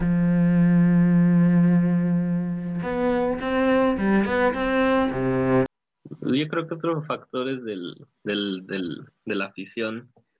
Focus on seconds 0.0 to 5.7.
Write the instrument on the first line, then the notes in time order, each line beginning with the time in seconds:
cello
0.00 F3
2.83 B3
3.40 C4
3.98 G3
4.25 B3
4.54 C4
5.11 C3